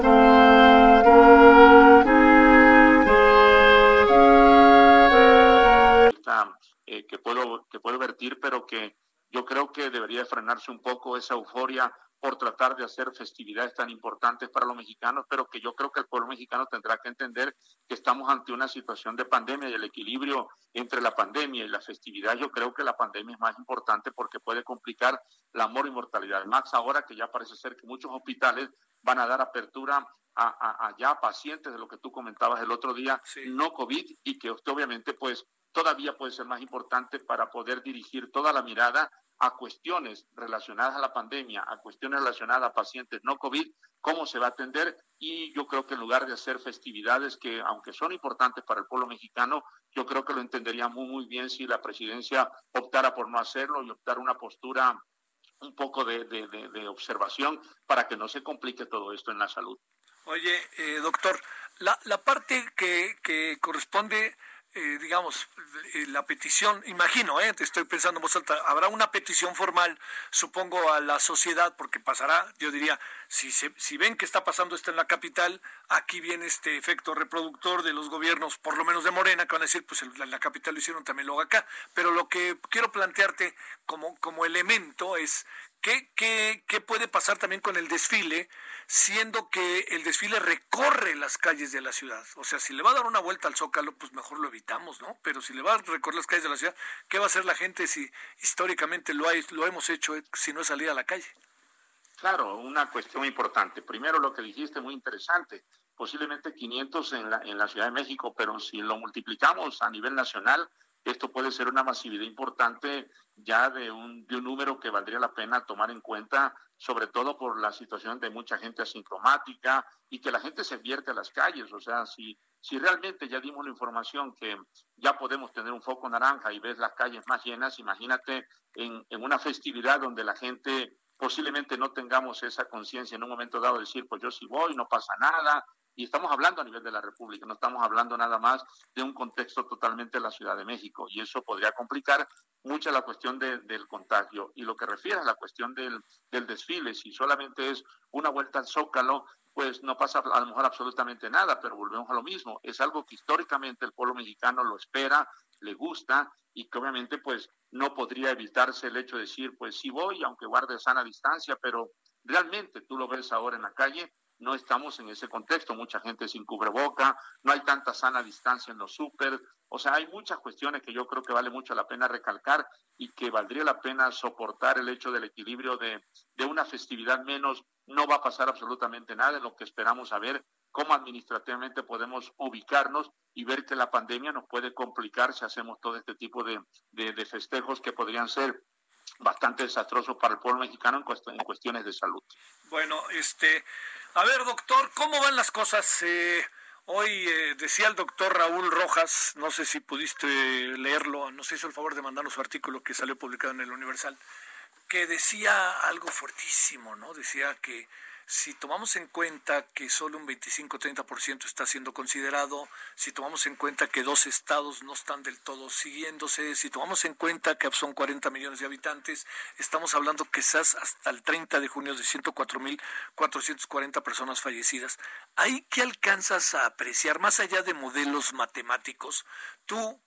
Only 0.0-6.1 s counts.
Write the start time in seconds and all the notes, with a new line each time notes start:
0.00 A3 C4 C5 F5
1.04 A#3 C#4 A#4
1.53 F#5
2.04 C4 D#4 G#4 G#5
3.05 G#3 G#4 C5
4.06 C#4 C#5 F5
5.08 C4 A#4 F#5
5.62 A#3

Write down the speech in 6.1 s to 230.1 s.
vista eh, que puedo que puedo vertir, pero que yo creo que debería frenarse un poco esa euforia por tratar de hacer festividades tan importantes para los mexicanos, pero que yo creo que el pueblo mexicano tendrá que entender que estamos ante una situación de pandemia y el equilibrio entre la pandemia y la festividad, yo creo que la pandemia es más importante porque puede complicar la amor y mortalidad. Más ahora que ya parece ser que muchos hospitales van a dar apertura a, ya pacientes de lo que tú comentabas el otro día, no COVID, y que usted obviamente pues todavía puede ser más importante para poder dirigir toda la mirada a cuestiones relacionadas a la pandemia, a cuestiones relacionadas a pacientes no COVID, cómo se va a atender y yo creo que en lugar de hacer festividades que aunque son importantes para el pueblo mexicano, yo creo que lo entendería muy muy bien si la presidencia optara por no hacerlo y optar una postura un poco de, de observación para que no se complique todo esto en la salud. Oye, eh, doctor, la, la parte que, que corresponde, eh, digamos, eh, la petición, imagino, eh, te estoy pensando en alta, habrá una petición formal, supongo, a la sociedad, porque pasará, yo diría, si, se, si ven que está pasando esto en la capital, aquí viene este efecto reproductor de los gobiernos, por lo menos de Morena, que van a decir, pues la capital lo hicieron, también lo acá. Pero lo que quiero plantearte como, como elemento es ¿Qué, qué, qué puede pasar también con el desfile, siendo que el desfile recorre las calles de la ciudad? O sea, si le va a dar una vuelta al Zócalo, pues mejor lo evitamos, ¿no? Pero si le va a recorrer las calles de la ciudad, ¿qué va a hacer la gente si históricamente lo, hay, lo hemos hecho eh, si no es salir a la calle? Claro, una cuestión importante. Primero, lo que dijiste, muy interesante. Posiblemente 500 en la, en la Ciudad de México, pero si lo multiplicamos a nivel nacional, esto puede ser una masividad importante ya de un, número que valdría la pena tomar en cuenta, sobre todo por la situación de mucha gente asintomática y que la gente se vierte a las calles. O sea, si, si realmente ya dimos la información que ya podemos tener un foco naranja y ves las calles más llenas, imagínate en, en una festividad donde la gente posiblemente no tengamos esa conciencia en un momento dado de decir, pues yo sí voy, no pasa nada, y estamos hablando a nivel de la República, no estamos hablando nada más de un contexto totalmente de la Ciudad de México. Y eso podría complicar mucho la cuestión del contagio. Y lo que refiere a la cuestión del, del desfile, si solamente es una vuelta al zócalo, pues no pasa a lo mejor absolutamente nada, pero volvemos a lo mismo. Es algo que históricamente el pueblo mexicano lo espera, le gusta y que obviamente pues no podría evitarse el hecho de decir, pues sí voy, aunque guarde sana distancia, pero realmente tú lo ves ahora en la calle, no estamos en ese contexto. Mucha gente sin cubreboca, no hay tanta sana distancia en los súper. O sea, hay muchas cuestiones que yo creo que vale mucho la pena recalcar y que valdría la pena soportar el hecho del equilibrio de, de una festividad menos. No va a pasar absolutamente nada en lo que esperamos saber cómo administrativamente podemos ubicarnos y ver que la pandemia nos puede complicar si hacemos todo este tipo de, de, festejos que podrían ser bastante desastrosos para el pueblo mexicano en cuestiones de salud. Bueno, este, a ver, doctor, ¿cómo van las cosas? Eh, hoy eh, decía el doctor Raúl Rojas, no sé si pudiste leerlo, nos hizo el favor de mandarnos su artículo que salió publicado en el Universal, que decía algo fuertísimo, ¿no? Decía que si tomamos en cuenta que solo un 25-30% está siendo considerado, si tomamos en cuenta que dos estados no están del todo siguiéndose, si tomamos en cuenta que son 40 millones de habitantes, estamos hablando quizás hasta el 30 de junio de 104.440 personas fallecidas. ¿Ahí qué alcanzas a apreciar, más allá de modelos matemáticos? Tú